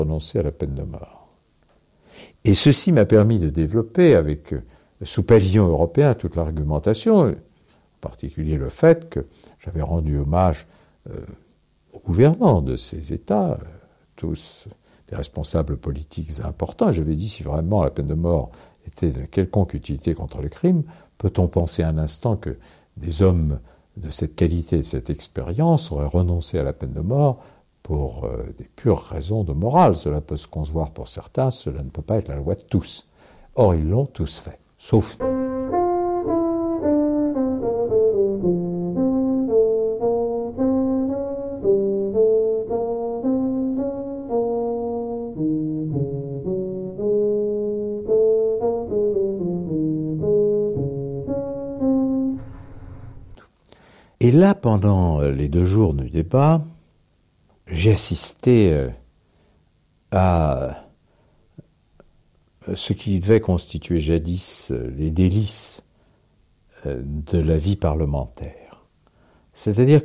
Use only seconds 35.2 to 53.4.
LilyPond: \new Staff \with { instrumentName = "tuba" } { \time 4/4 \tempo 4 = 112 c'4 f'4 e'4 d'4 | c'8 ais8 a8 g8 f4 c'4 | a4 ais4 c'4 cis'4 | g4 a4 ais4 c'4 |
cis'4 ais2 dis4 | cis4 fis4 gis2 | a4 ais8 gis8 g8 f8 dis4 | gis4 cis4 cis'4 c'4 | }